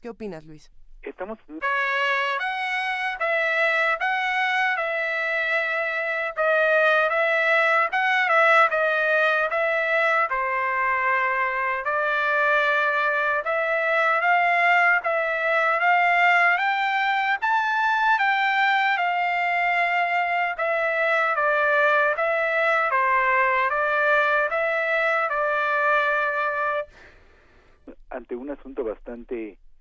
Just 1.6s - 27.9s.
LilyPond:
\new Staff \with { instrumentName = "trumpet" } { \time 4/4 \tempo 4 = 76 cis''4 fis''4 e''4 fis''4 | e''2 dis''4 e''4 | fis''8 e''8 dis''4 e''4 c''4~ | c''4 d''2 e''4 |
f''4 e''4 f''4 g''4 | a''4 g''4 f''2 | e''4 d''4 e''4 c''4 | d''4 e''4 d''2 | }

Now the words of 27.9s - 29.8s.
ante un asunto bastante